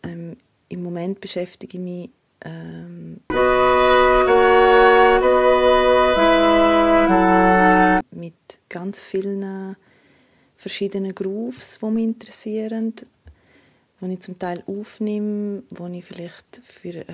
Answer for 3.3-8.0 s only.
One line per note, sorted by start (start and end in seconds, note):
3.30 4.25 B3
3.30 6.14 F#4
3.30 4.24 B4
3.30 4.26 D#5
4.26 5.20 A#3
4.26 5.20 C#5
4.26 5.20 F#5
5.20 6.14 B3
5.20 7.08 B4
5.20 6.14 D#5
6.15 7.07 G#3
6.15 7.54 E4
6.15 7.06 E5
7.06 8.01 F#3
7.06 8.01 A4
7.06 8.00 F#5
7.54 8.01 D#4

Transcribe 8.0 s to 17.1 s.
mit ganz vielen verschiedenen Grooves, die mich interessieren, die ich zum Teil aufnehme, die ich vielleicht für ein